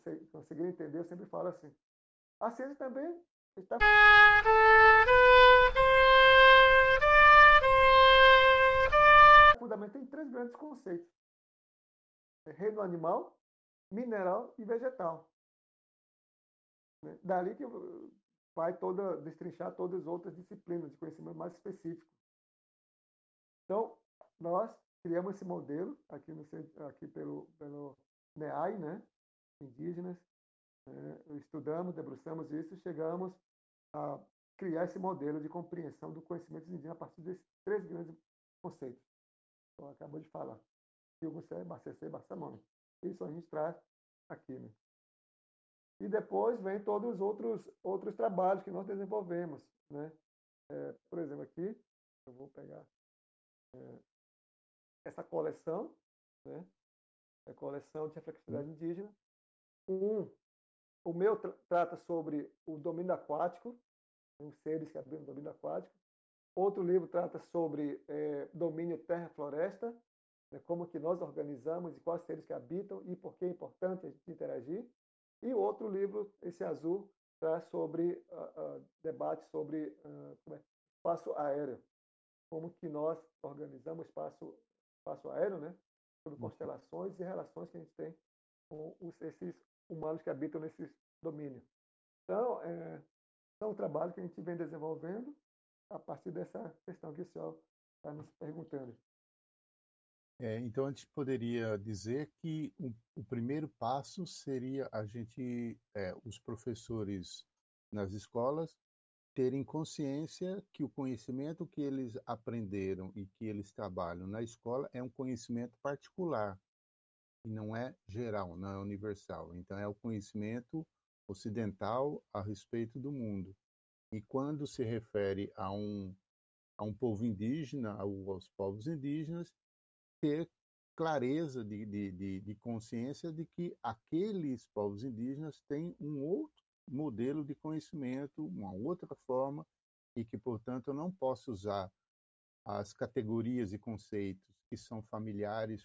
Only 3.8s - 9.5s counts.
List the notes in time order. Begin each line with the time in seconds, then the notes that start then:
3.80 G#4
4.44 A4
5.06 B4
5.75 C5
7.00 D5
7.61 C5
8.91 D5